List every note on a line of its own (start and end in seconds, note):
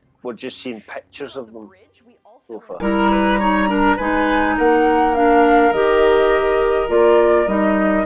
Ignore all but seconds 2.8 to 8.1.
2.80 3.97 G3
2.80 3.39 E4
2.80 3.10 A#4
2.80 3.98 A#5
3.11 3.39 B4
3.39 3.67 D#4
3.39 3.68 C#5
3.67 3.96 D4
3.67 3.96 A#4
3.96 4.57 G#3
3.96 5.14 D#4
3.96 4.54 B4
3.96 4.56 G#5
4.57 5.72 A#3
4.57 8.05 A#4
4.57 5.14 F#5
5.14 5.72 D4
5.14 5.72 F5
5.72 6.88 D#3
5.72 6.87 G4
5.72 6.88 D#5
6.87 7.47 A#3
6.87 7.46 F4
6.87 7.47 D5
7.47 8.05 G3
7.47 8.05 D#4
7.47 8.05 D#5